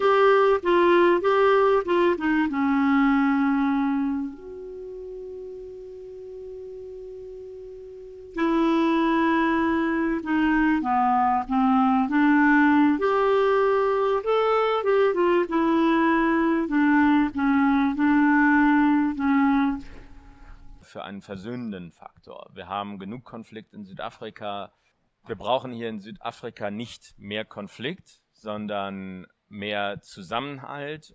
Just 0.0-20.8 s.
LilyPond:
\new Staff \with { instrumentName = "clarinet" } { \time 4/4 \tempo 4 = 97 g'4 f'4 g'4 f'8 dis'8 | cis'2. fis'4~ | fis'1~ | fis'4. e'2~ e'8~ |
e'8 dis'4 b4 c'4 d'8~ | d'4 g'2 a'4 | g'8 f'8 e'2 d'4 | cis'4 d'2 cis'4 | }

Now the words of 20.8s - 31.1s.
für einen versöhnenden Faktor. Wir haben genug Konflikt in Südafrika. wir brauchen hier in Südafrika nicht mehr Konflikt, sondern mehr Zusammenhalt